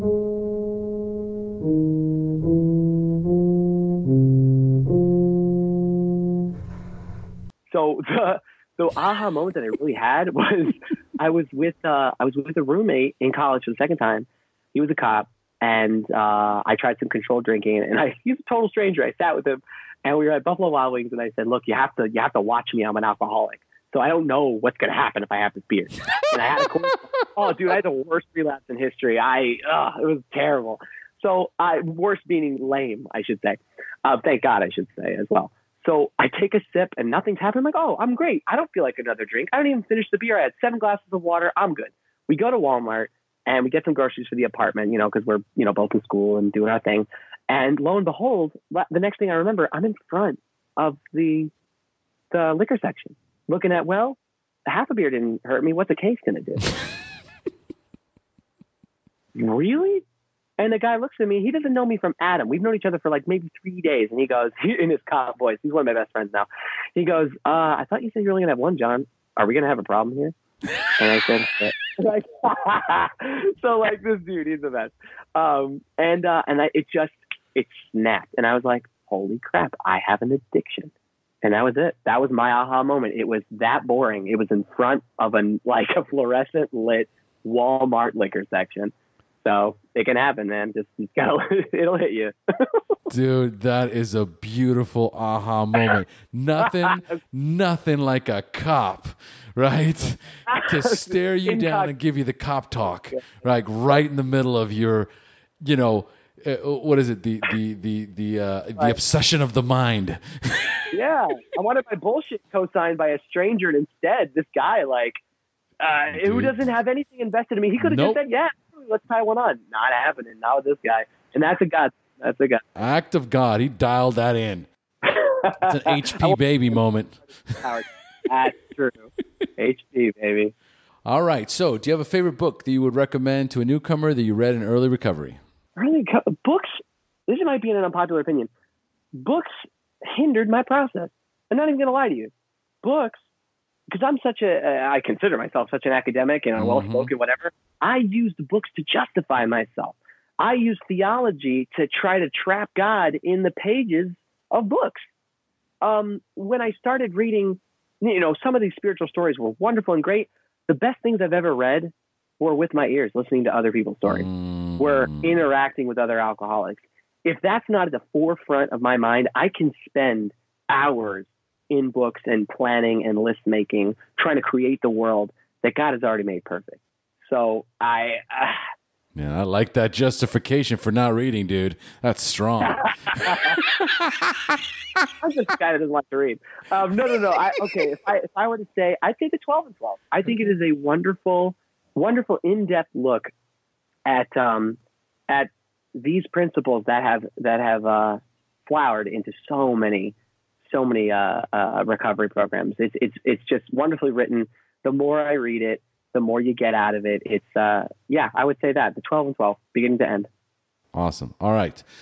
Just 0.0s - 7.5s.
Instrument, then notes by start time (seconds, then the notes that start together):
tuba
0.00 G#3
1.61 D#3
2.43 E3
3.23 F3
4.04 C3
4.88 F3